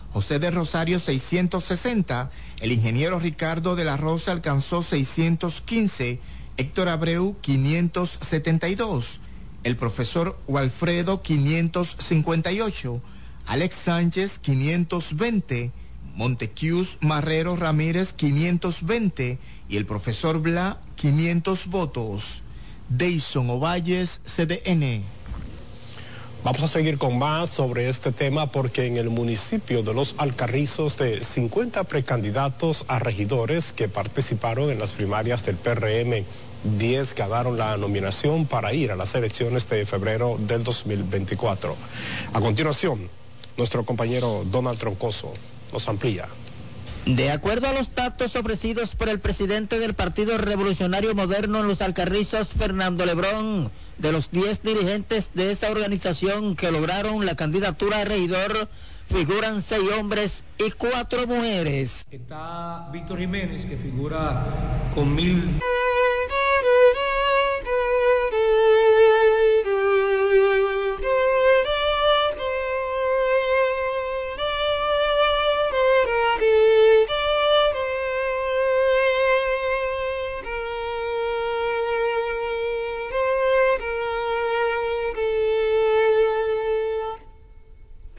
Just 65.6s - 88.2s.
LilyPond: \new Staff \with { instrumentName = "violin" } { \time 4/4 \tempo 4 = 89 b'4 cis''8 b'8 cis''4 b'4 | a'2 g'2 | c''4 d''4 c''2~ | c''4 d''2 c''8 ais'8 |
a'4 d''4 c''2~ | c''2 ais'2~ | ais'2 c''4 ais'4~ | ais'4 a'2. | }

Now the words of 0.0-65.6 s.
José de Rosario 660, el ingeniero Ricardo de la Rosa alcanzó 615, Héctor Abreu 572, el profesor Walfredo 558, Alex Sánchez 520, Montequius Marrero Ramírez 520 y el profesor Bla 500 votos. Deison Ovalles, CDN. Vamos a seguir con más sobre este tema porque en el municipio de Los Alcarrizos de 50 precandidatos a regidores que participaron en las primarias del PRM, 10 ganaron la nominación para ir a las elecciones de febrero del 2024. A continuación, nuestro compañero Donald Troncoso nos amplía. De acuerdo a los datos ofrecidos por el presidente del Partido Revolucionario Moderno en los Alcarrizos, Fernando Lebrón, de los 10 dirigentes de esa organización que lograron la candidatura a regidor, figuran seis hombres y cuatro mujeres. Está Víctor Jiménez, que figura con mil,